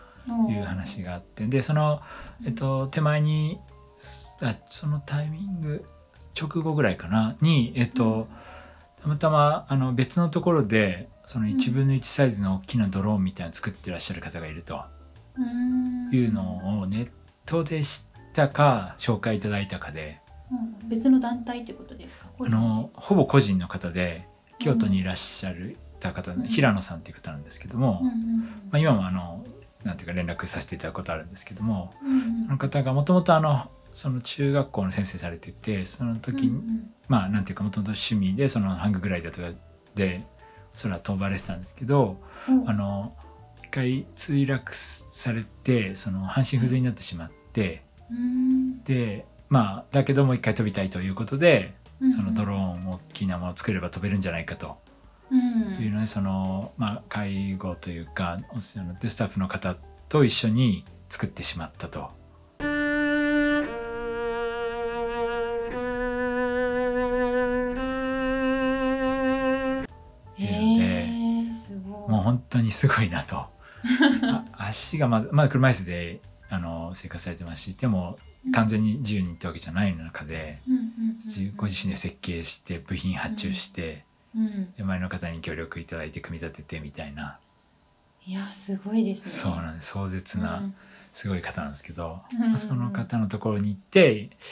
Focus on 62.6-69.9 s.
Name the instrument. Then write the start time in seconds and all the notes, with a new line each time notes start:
cello
62.60 D4
63.65 A#3
65.72 B3
67.76 C4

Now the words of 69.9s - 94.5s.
へえすごい。もう本当にすごいなと。あ足がまだまだ車椅子であの生活されてますしでも完全に自由にってわけじゃない中で、ご自身で設計して部品発注して、うん。で周りの方に協力いただいて組み立ててみたいな、いやすごいですね。そうなんです。壮絶な、うんすごい方なんですけど、うんその方のところに行って、